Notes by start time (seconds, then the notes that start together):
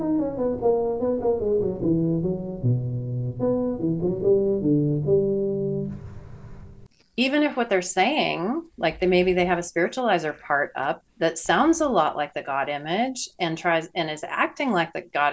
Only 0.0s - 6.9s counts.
0.00 D#4
0.19 C#4
0.37 B3
0.61 A#3
1.00 B3
1.21 A#3
1.40 G#3
1.61 F#3
1.82 E3
2.22 F#3
2.62 B2
3.39 B3
3.79 E3
4.01 F#3
4.23 G3
4.61 D3
5.06 G3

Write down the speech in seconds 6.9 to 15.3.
Even if what they're saying, like they maybe they have a spiritualizer part up that sounds a lot like the God image and tries and is acting like the God